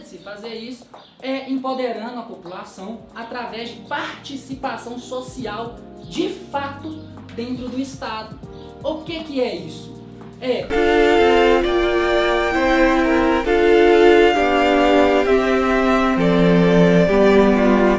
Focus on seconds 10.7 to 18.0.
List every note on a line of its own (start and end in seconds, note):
10.70 11.18 D4
10.70 12.51 F4
10.70 11.61 A4
10.70 11.62 F5
11.18 11.64 C4
11.62 12.55 A#3
11.62 12.53 D5
11.62 13.46 G5
12.51 13.44 C4
12.51 13.42 E4
12.51 12.99 C5
13.03 13.45 A#4
13.44 14.35 D4
13.44 14.35 F4
13.44 14.34 A4
13.44 15.25 F5
14.34 15.25 B3
14.34 15.25 D4
14.34 16.16 G4
15.25 16.16 C4
15.25 17.09 C4
15.25 16.16 E5
16.16 17.07 F3
16.16 17.07 A4
16.16 17.99 D5
17.07 17.99 G3
17.07 17.99 B3
17.07 17.53 G4
17.56 17.99 F4